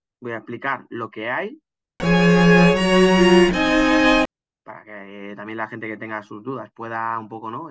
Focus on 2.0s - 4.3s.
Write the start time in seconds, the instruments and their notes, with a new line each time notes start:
2.00 cello F3, viola G#4, violin C#5 G#5
2.73 cello F#3, violin A#5
2.80 viola F#4
3.16 viola F4
3.52 cello C4, viola D#4, violin D#5 G#5